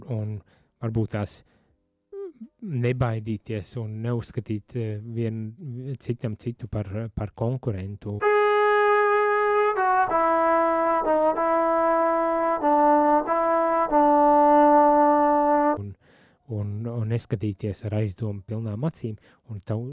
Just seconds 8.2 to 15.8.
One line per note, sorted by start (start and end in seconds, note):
8.21 9.76 G#4
9.76 10.07 F#4
10.09 11.04 E4
11.04 11.36 D#4
11.36 12.60 E4
12.60 13.24 D4
13.27 13.89 E4
13.89 15.77 D4